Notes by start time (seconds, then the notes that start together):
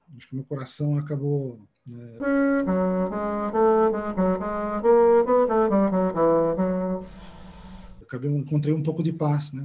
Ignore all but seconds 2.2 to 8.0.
2.20 C#4
2.66 F#3
3.09 G#3
3.52 A3
3.91 G#3
4.16 F#3
4.39 G#3
4.82 A#3
5.25 B3
5.47 A3
5.69 G3
5.91 F#3
6.13 E3
6.56 F#3